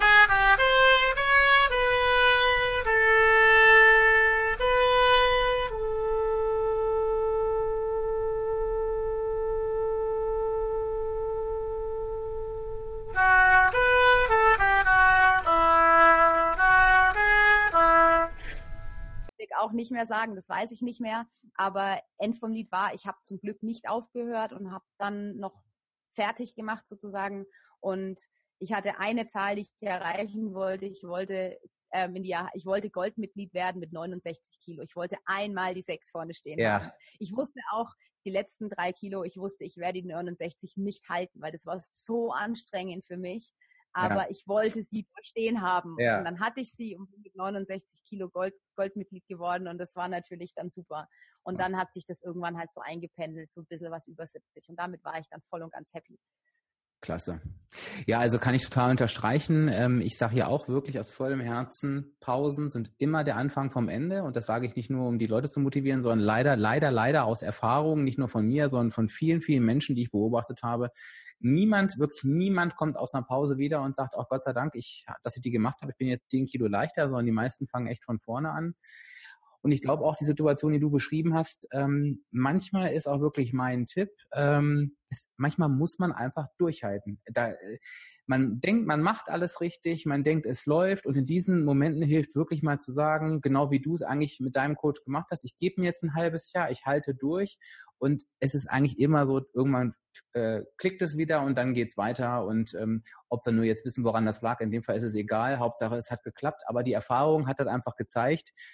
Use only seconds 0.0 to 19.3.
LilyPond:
\new Staff \with { instrumentName = "oboe" } { \time 4/4 \tempo 4 = 105 gis'8 g'8 c''4 cis''4 b'4~ | b'4 a'2. | b'2 a'2~ | a'1~ |
a'1~ | a'2. fis'4 | b'4 a'8 g'8 fis'4 e'4~ | e'4 fis'4 gis'4 e'4 | }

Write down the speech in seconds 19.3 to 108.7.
auch nicht mehr sagen, das weiß ich nicht mehr. Aber End vom Lied war, ich habe zum Glück nicht aufgehört und habe dann noch fertig gemacht sozusagen. Und ich hatte eine Zahl, die ich erreichen wollte. Ich wollte ähm, in die, ich wollte Goldmitglied werden mit 69 Kilo. Ich wollte einmal die sechs vorne stehen ja. haben. Ich wusste auch die letzten drei Kilo, ich wusste, ich werde die 69 nicht halten, weil das war so anstrengend für mich. Aber ja. ich wollte sie stehen haben. Ja. Und dann hatte ich sie und bin mit 69 Kilo Gold, Goldmitglied geworden und das war natürlich dann super. Und dann hat sich das irgendwann halt so eingependelt, so ein bisschen was über 70. Und damit war ich dann voll und ganz happy. Klasse. Ja, also kann ich total unterstreichen. Ähm, ich sage ja auch wirklich aus vollem Herzen, Pausen sind immer der Anfang vom Ende. Und das sage ich nicht nur, um die Leute zu motivieren, sondern leider, leider, leider aus Erfahrung, nicht nur von mir, sondern von vielen, vielen Menschen, die ich beobachtet habe. Niemand, wirklich niemand kommt aus einer Pause wieder und sagt, auch oh Gott sei Dank, ich, dass ich die gemacht habe, ich bin jetzt zehn Kilo leichter, sondern die meisten fangen echt von vorne an. Und ich glaube auch die Situation, die du beschrieben hast, ähm, manchmal ist auch wirklich mein Tipp, ähm, ist, manchmal muss man einfach durchhalten. Da, äh, man denkt, man macht alles richtig, man denkt, es läuft und in diesen Momenten hilft wirklich mal zu sagen, genau wie du es eigentlich mit deinem Coach gemacht hast, ich gebe mir jetzt ein halbes Jahr, ich halte durch und es ist eigentlich immer so, irgendwann äh, klickt es wieder und dann geht's weiter und ähm, ob wir nur jetzt wissen, woran das lag, in dem Fall ist es egal, Hauptsache es hat geklappt, aber die Erfahrung hat dann einfach gezeigt,